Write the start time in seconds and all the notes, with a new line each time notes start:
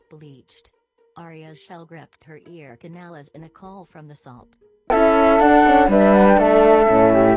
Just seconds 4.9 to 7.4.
4.90 C#4 E4 A4 E5
5.40 D4 F#5
5.66 C#4
5.88 G3 D4 B4 E5
6.13 F#5
6.27 G5
6.37 A3 A4 E5
6.87 A2 C#4
7.13 G4